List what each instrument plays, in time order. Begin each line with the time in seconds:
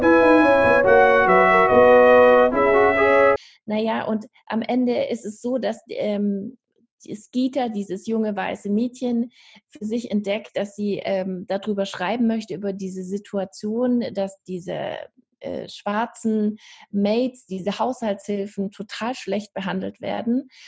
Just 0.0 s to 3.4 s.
0.00 trombone E4, tuba E4, horn B4, trumpet G#5
0.21 tuba D#4
0.41 tuba C#4, horn C#5
0.64 tuba B3
0.83 tuba A#3, trombone F#4, trumpet F#5
1.26 tuba F#3, horn B4, trumpet E5
1.50 horn A#4
1.67 tuba B3, horn B4, trumpet D#5
2.51 tuba C#4, trombone E4, horn G#4, trumpet E5
2.73 trombone F#4
2.96 trombone G#4, horn C#5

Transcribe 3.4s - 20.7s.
Naja, und am Ende ist es so, dass ähm, Skita, dieses junge weiße Mädchen, für sich entdeckt, dass sie ähm, darüber schreiben möchte, über diese Situation, dass diese äh, schwarzen Maids, diese Haushaltshilfen total schlecht behandelt werden.